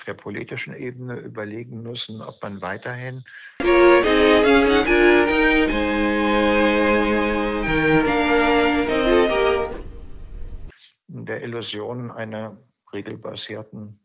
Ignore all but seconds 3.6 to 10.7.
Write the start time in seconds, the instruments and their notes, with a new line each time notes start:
3.60 cello A#3, viola F4, violin A#4 C#5
4.03 cello C4, viola D#4, violin G#4 D#5
4.43 cello C#4, viola C#4, violin F5
4.65 viola D#4, violin F#5
4.85 cello D4, viola F4, violin A#4 G#5
5.25 cello D#4, viola D#4, violin G5
5.67 cello G#3, violin C5 G#5
7.61 cello D#3, violin A#4 G5
8.04 cello A#3, viola D4, violin F5
8.87 cello C4, viola D#4, violin D#5
9.05 viola F4, violin A4
9.28 cello A#3, viola G4, violin A#4